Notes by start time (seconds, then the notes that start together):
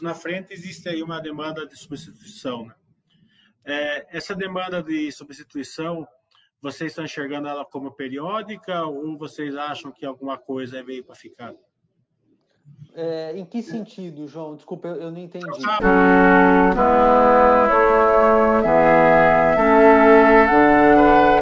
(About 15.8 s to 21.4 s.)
15.80 F#3 C#4 F#4 A4
16.72 G#3 B3 E4 B4
17.68 A3 C#5
18.61 E3 B3 G#4 E5
19.56 A3 C#4 A4
20.46 D3 D4 F#5
20.96 B4